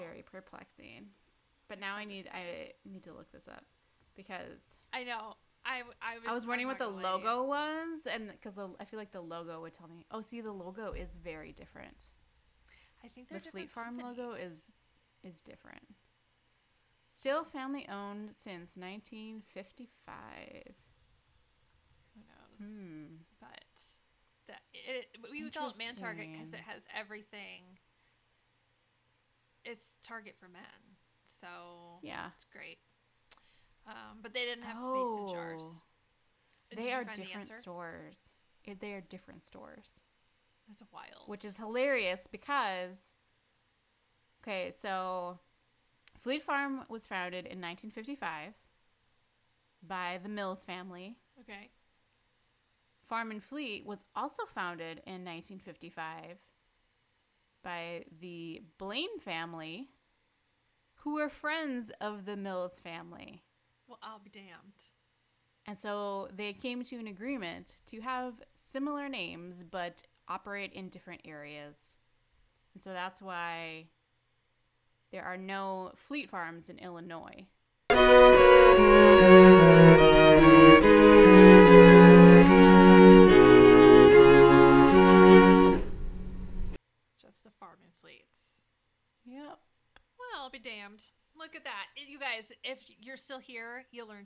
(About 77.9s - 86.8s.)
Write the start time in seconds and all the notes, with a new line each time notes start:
77.90 B3 F#4 B4 D#5
78.35 A#3 C#5
78.76 G#3 A#4
79.20 F#3
79.58 E3
79.97 D#3 D#5
80.37 E4 C#5
80.81 G#3 D#4 G#4 B4
81.24 F#3
81.63 F3 C#4
82.46 F#3 F#4 A#4
83.27 B2 D#4 G#4
84.10 C#3 C#4 F4
84.90 F#3 F#4 A#4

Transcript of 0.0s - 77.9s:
Very perplexing. But now I need I need to look this up because I know. I, I was. I was wondering what the not gonna lie to you. logo was, and because I feel like the logo would tell me. Oh, see, the logo is very different. I think The Fleet Farm companies. logo is is different. Still family owned since 1955. Hmm. But that it, we would call it Man Target because it has everything. It's Target for men, so Yeah. it's great. Um, but they didn't have Oh. mason jars. Did They are find the different stores. They are different stores, That's wild. which is hilarious because. Okay, so Fleet Farm was founded in 1955 by the Mills family. okay. Farm and Fleet was also founded in 1955 by the Blain family, who were friends of the Mills family. Well, I'll be damned. And so they came to an agreement to have similar names but operate in different areas. And so that's why there are no fleet farms in Illinois.